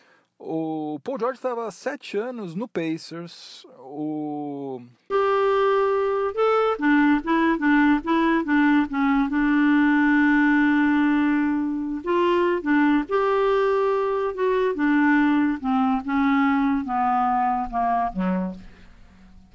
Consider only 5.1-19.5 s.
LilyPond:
\new Staff \with { instrumentName = "clarinet" } { \time 4/4 \tempo 4 = 143 g'2. a'4 | d'4 e'4 d'4 e'4 | d'4 cis'4 d'2~ | d'1~ |
d'8 f'4. d'4 g'4~ | g'2 fis'4 d'4~ | d'4 c'4 cis'2 | b2 ais4 fis4 | }